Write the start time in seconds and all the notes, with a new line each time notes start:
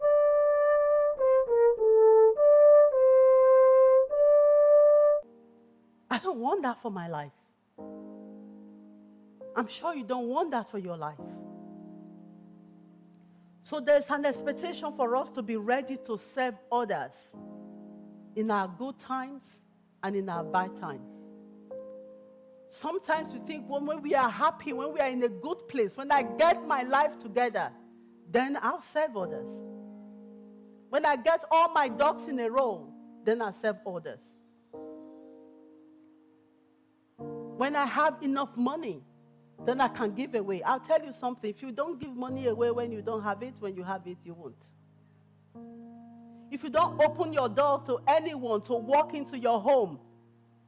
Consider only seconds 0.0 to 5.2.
0.00 D5
1.17 C5
1.47 A#4
1.77 A4
2.36 D5
2.92 C5
4.09 D5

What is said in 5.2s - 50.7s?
I don't want that for my life. I'm sure you don't want that for your life. So there's an expectation for us to be ready to serve others in our good times and in our bad times. Sometimes we think when, when we are happy, when we are in a good place, when I get my life together, then I'll serve others. When I get all my ducks in a row, then I'll serve others. When I have enough money, then I can give away. I'll tell you something if you don't give money away when you don't have it, when you have it, you won't. If you don't open your doors to anyone to walk into your home,